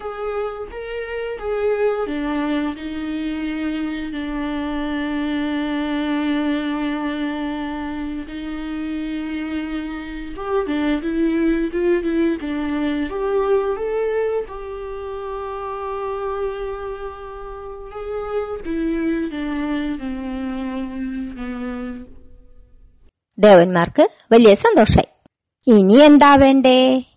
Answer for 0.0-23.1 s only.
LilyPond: \new Staff \with { instrumentName = "viola" } { \time 4/4 \tempo 4 = 87 gis'4 ais'4 gis'4 d'4 | dis'2 d'2~ | d'1 | dis'2. g'8 d'8 |
e'4 f'8 e'8 d'4 g'4 | a'4 g'2.~ | g'2 gis'4 e'4 | d'4 c'2 b4 | }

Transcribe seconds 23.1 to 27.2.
ദേവന്മാർക്ക് വലിയ സന്തോഷായി. ഇനി എന്താ വേണ്ടേ?